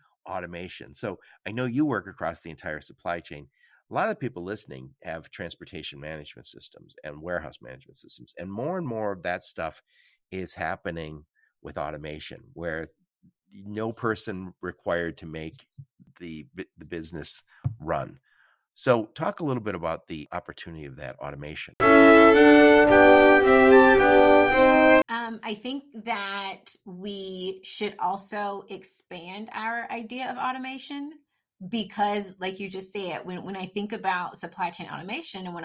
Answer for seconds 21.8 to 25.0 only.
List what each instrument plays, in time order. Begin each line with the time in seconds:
21.80 double bass C#4, horn E4, violin A4, trumpet E5
22.33 double bass D4, horn D4, trumpet F#5
22.88 double bass B3, violin G4, trumpet G5
23.42 double bass C4, horn C4, trumpet E5
23.71 trumpet A5
23.97 double bass B3, horn D4, trumpet G5
24.50 double bass C4, horn D#4, violin C5